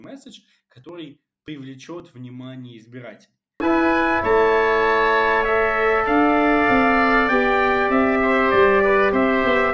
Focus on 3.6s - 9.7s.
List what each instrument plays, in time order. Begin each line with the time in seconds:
3.60 tuba E4, trombone E4, oboe B4, trumpet G#5
4.22 tuba A3, oboe C#5, trumpet A5
5.44 trombone A4, trumpet E5
6.04 tuba D4, oboe D5, trumpet F5
6.68 tuba C4
7.28 tuba B3, trombone G4, trumpet G5
7.89 tuba C4, trumpet E5
8.21 oboe C5
8.50 tuba G3, trumpet D5
8.83 oboe B4
9.12 tuba C4, oboe C5, trumpet E5
9.44 tuba B3